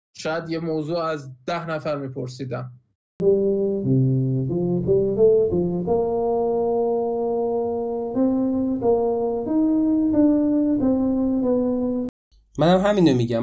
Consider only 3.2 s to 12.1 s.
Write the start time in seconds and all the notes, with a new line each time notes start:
3.20 G3
3.84 C3
4.49 F3
4.86 G3
5.16 A3
5.51 F3
5.86 A#3
8.14 C4
8.81 A#3
9.45 D#4
10.13 D4
10.80 C4
11.42 B3